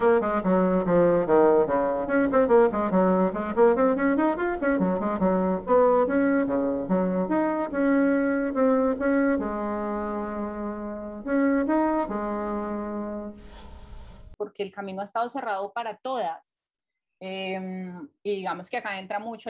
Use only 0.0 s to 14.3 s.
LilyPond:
\new Staff \with { instrumentName = "bassoon" } { \time 4/4 \tempo 4 = 144 ais8 gis8 fis4 f4 dis4 | cis4 cis'8 c'8 ais8 gis8 fis4 | gis8 ais8 c'8 cis'8 dis'8 f'8 cis'8 fis8 | gis8 fis4 b4 cis'4 cis8~ |
cis8 fis4 dis'4 cis'4.~ | cis'8 c'4 cis'4 gis4.~ | gis2. cis'4 | dis'4 gis2. | }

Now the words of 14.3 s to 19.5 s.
porque el camino ha estado cerrado para todas. Em, y digamos que acá entra mucho